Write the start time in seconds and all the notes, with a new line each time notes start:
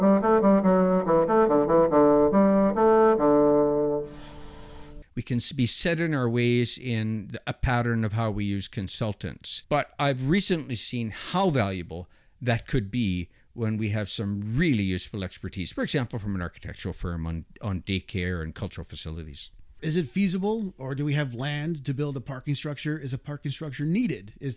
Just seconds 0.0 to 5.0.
0.00 G3
0.22 A3
0.41 G3
0.62 F#3
1.05 E3
1.27 A3
1.48 D3
1.67 E3
1.90 D3
2.31 G3
2.75 A3
3.17 D3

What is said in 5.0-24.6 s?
We can be set in our ways in a pattern of how we use consultants. But I've recently seen how valuable that could be when we have some really useful expertise, for example, from an architectural firm on, on daycare and cultural facilities is it feasible or do we have land to build a parking structure? Is a parking structure needed? Is